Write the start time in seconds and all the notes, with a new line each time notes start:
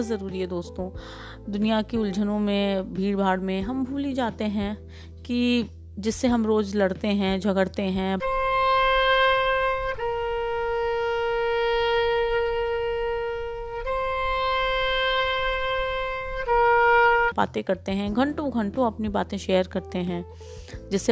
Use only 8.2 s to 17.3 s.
8.20 C5
9.97 A#4
13.84 C5
16.46 A#4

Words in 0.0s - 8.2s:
ज़रूरी है दोस्तों। दुनिया की उलझनों में भीड़ भाड़ में हम भूल ही जाते हैं कि जिससे हम रोज़ लड़ते हैं, झगड़ते हैं,